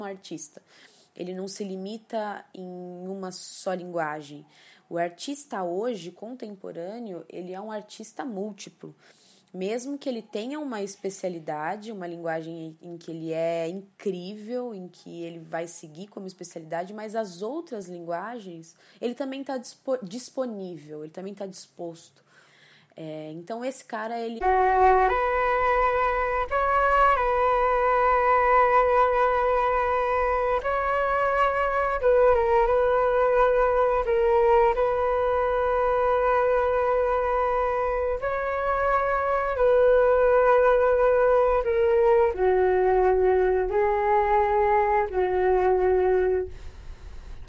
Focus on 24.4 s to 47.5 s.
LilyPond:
\new Staff \with { instrumentName = "flute" } { \time 4/4 \tempo 4 = 87 fis'4 b'2 cis''4 | b'1~ | b'4 cis''2 b'8 ais'8 | b'2 ais'4 b'4~ |
b'1 | cis''2 b'2~ | b'4 ais'4 fis'2 | gis'2 fis'2 | }